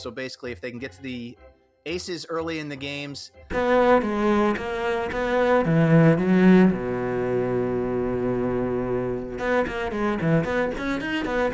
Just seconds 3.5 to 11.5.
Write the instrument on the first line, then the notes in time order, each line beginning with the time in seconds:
cello
3.53 B3
4.01 G#3
4.57 A#3
5.12 B3
5.65 E3
6.18 F#3
6.72 B2
9.39 B3
9.67 A#3
9.91 G#3
10.21 E3
10.44 B3
10.78 C#4
11.00 D#4
11.25 B3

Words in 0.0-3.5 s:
So basically, if they can get to the aces early in the games,